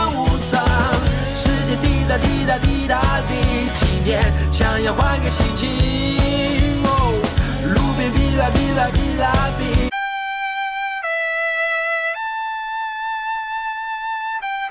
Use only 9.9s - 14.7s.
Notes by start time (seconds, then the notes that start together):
9.91 G5
11.03 E5
12.14 A5
14.41 G5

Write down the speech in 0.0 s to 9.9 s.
无常？时间滴答滴答滴答滴，今天想要换个心情。路边哔啦哔啦哔啦哔，